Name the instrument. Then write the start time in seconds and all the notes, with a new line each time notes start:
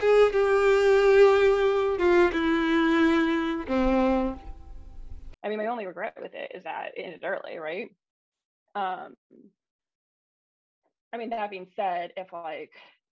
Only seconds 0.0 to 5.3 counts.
violin
0.00 G#4
0.32 G4
1.98 F4
2.32 E4
3.67 C4